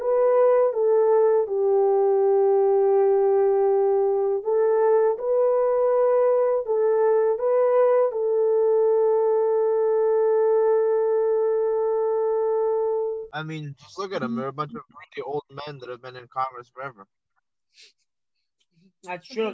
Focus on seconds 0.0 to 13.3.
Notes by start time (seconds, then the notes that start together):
0.00 B4
0.73 A4
1.47 G4
4.43 A4
5.18 B4
6.65 A4
7.38 B4
8.11 A4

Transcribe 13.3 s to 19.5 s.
I mean, just look at them. They're a bunch of really old men that have been in Congress forever. That's true.